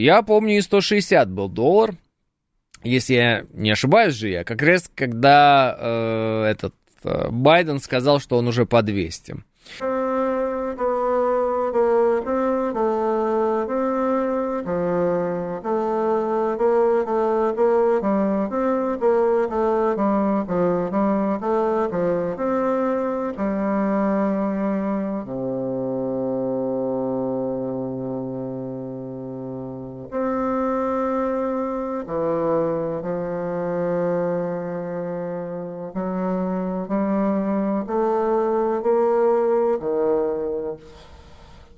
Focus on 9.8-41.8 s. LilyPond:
\new Staff \with { instrumentName = "bassoon" } { \time 4/4 \tempo 4 = 62 c'4 b4 ais8 c'8 a4 | c'4 f4 a4 ais8 a8 | ais8 g8 c'8 ais8 a8 g8 f8 g8 | a8 f8 c'4 g2 |
c1~ | c4 c'2 e4 | f2. fis4 | g4 a4 ais4 dis4 | }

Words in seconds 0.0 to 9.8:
Я помню, и 160 был доллар. Если я не ошибаюсь же я, как раз когда э, этот э, Байден сказал, что он уже по 200.